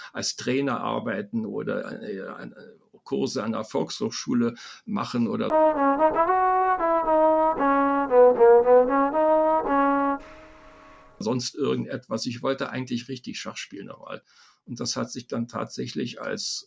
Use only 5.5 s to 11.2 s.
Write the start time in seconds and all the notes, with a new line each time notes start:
5.50 D#4
5.75 C#4
5.98 D#4
6.14 E4
6.26 F#4
6.79 E4
7.04 D#4
7.58 C#4
8.08 B3
8.36 A#3
8.63 B3
8.87 C#4
9.12 D#4
9.67 C#4